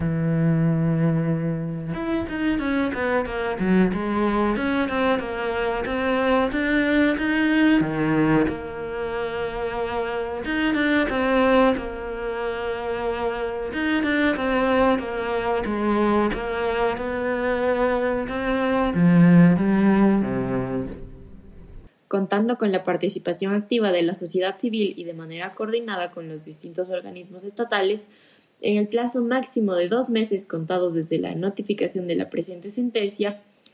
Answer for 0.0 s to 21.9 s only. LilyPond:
\new Staff \with { instrumentName = "cello" } { \time 4/4 \tempo 4 = 92 e2. e'8 dis'8 | cis'8 b8 ais8 fis8 gis4 cis'8 c'8 | ais4 c'4 d'4 dis'4 | dis4 ais2. |
dis'8 d'8 c'4 ais2~ | ais4 dis'8 d'8 c'4 ais4 | gis4 ais4 b2 | c'4 f4 g4 c4 | }